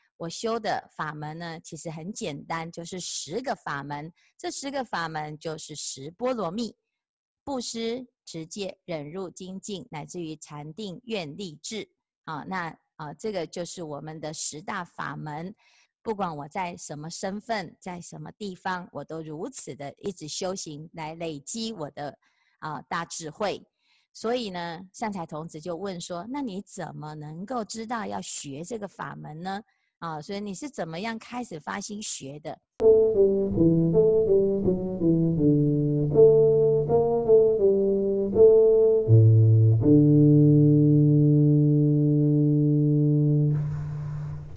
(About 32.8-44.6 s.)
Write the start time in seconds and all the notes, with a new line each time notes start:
32.80 A3
33.14 G3
33.56 E3
33.92 A3
34.26 G3
34.65 F#3
35.00 E3
35.36 D3
36.13 A3
36.88 A#3
37.25 A3
37.58 G3
38.35 A3
39.07 A2
39.82 D3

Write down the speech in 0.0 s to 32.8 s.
我修的法门呢，其实很简单，就是十个法门。这十个法门就是十波罗蜜，布施。持戒、忍辱、精进，乃至于禅定、愿力、智，啊，那啊，这个就是我们的十大法门。不管我在什么身份，在什么地方，我都如此的一直修行，来累积我的啊大智慧。所以呢，善财童子就问说：“那你怎么能够知道要学这个法门呢？”啊，所以你是怎么样开始发心学的？